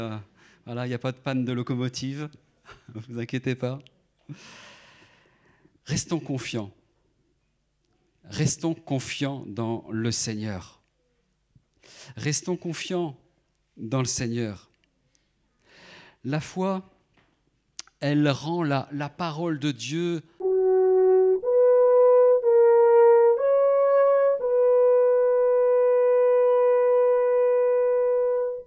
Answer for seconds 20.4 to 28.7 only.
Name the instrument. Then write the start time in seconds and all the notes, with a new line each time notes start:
horn
20.40 F#4
21.42 B4
22.42 A#4
23.37 C#5
24.40 B4